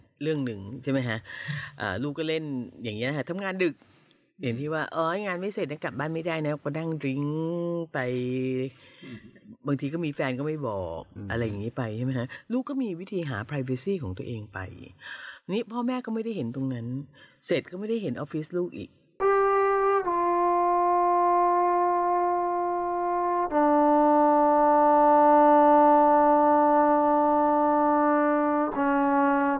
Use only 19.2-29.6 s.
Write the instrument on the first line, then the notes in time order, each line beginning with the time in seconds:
trombone
19.20 G4
20.04 F4
23.50 D4
28.75 C#4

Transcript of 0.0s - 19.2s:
เรื่องหนึ่งใช่ไหมฮะอ่าลูกก็เล่นอย่างเงี้ยฮะทำงานดึกอย่างที่ว่าเอองานไม่เสร็จนะกลับบ้านไม่ได้นะก็นั่งดริ้งไป บางทีก็มีแฟนก็ไม่บอกอืมอะไรอย่างนี้ไปใช่ไหมฮะลูกก็มีวิธีหา p r i เวซีของตัวเองไป นี่พ่อแม่ก็ไม่ได้เห็นตรงนั้นเสร็จก็ไม่ได้เห็นออฟฟิศลูกอีก